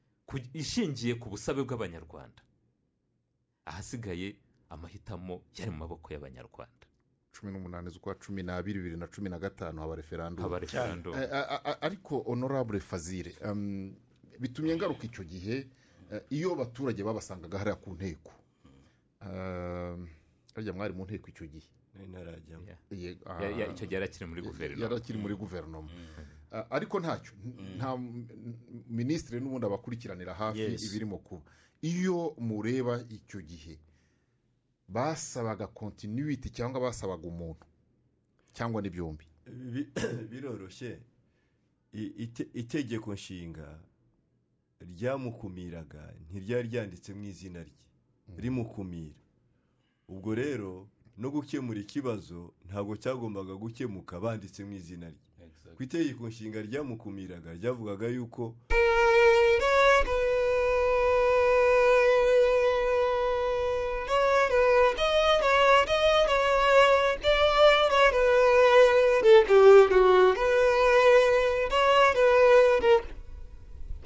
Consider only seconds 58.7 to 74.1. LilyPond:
\new Staff \with { instrumentName = "violin" } { \time 4/4 \tempo 4 = 134 ais'2 cis''4 b'4~ | b'1~ | b'1 | cis''4 b'4 dis''4 cis''4 |
dis''4 cis''2 d''4~ | d''8 cis''8 b'2~ b'8 a'8 | g'4 fis'4 b'2~ | b'4 cis''4 b'4. ais'8 | }